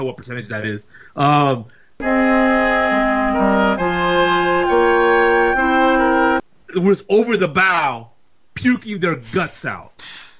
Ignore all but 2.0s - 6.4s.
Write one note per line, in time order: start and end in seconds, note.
2.00 3.78 C4
2.00 2.90 C4
2.00 3.32 G#4
2.00 3.77 D#5
2.91 3.35 G#3
3.33 3.77 G3
3.33 3.77 A#4
3.77 4.65 F3
3.77 5.56 F4
3.77 4.65 C5
3.77 4.65 G#5
4.65 5.54 A#3
4.65 5.56 C#5
4.65 6.40 G5
5.54 6.40 C4
5.54 6.40 E4
5.54 5.98 C5
5.98 6.40 A#4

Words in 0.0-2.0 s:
what percentage that is, um,